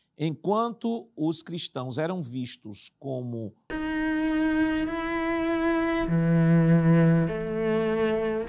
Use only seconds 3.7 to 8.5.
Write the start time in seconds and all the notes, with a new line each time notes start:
3.70 D#4
4.87 E4
6.07 E3
7.27 A3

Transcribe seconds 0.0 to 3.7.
Enquanto os cristãos eram vistos como